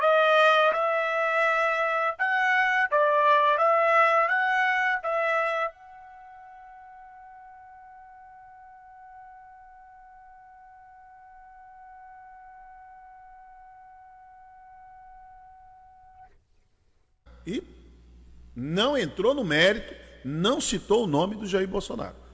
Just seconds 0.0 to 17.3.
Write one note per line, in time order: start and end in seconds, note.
0.00 0.71 D#5
0.72 2.15 E5
2.18 2.89 F#5
2.91 3.57 D5
3.57 4.28 E5
4.28 4.99 F#5
5.03 5.71 E5
5.71 16.25 F#5